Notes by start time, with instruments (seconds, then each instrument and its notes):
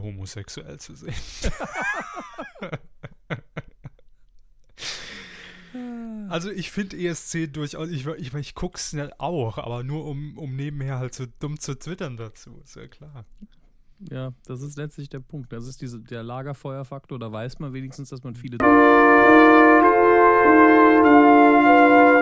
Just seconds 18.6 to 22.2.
18.60 tuba D4, trombone F4, horn A#4, trumpet D5
19.24 tuba D#4
19.81 tuba F4, horn A4, trumpet C5
20.44 tuba D#4
21.03 tuba D4, trumpet F5
21.65 horn B4